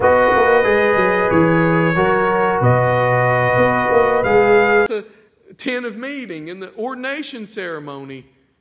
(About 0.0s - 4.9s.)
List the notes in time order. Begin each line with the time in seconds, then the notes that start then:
0.00 B3 F#4 B4 D#5
0.35 A#3
0.63 G#3 G#4
0.96 F#3
1.30 E3 C#5
1.95 F#3 F#4 A#4
2.60 B2 B4 D#5
3.56 B3
3.91 A#3
4.23 G#3 G#4 F5